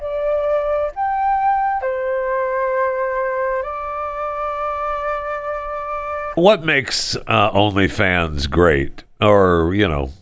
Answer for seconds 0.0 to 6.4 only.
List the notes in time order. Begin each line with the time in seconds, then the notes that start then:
0.00 D5
0.95 G5
1.81 C5
3.62 D5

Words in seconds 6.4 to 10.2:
what makes uh, OnlyFans great, or you know,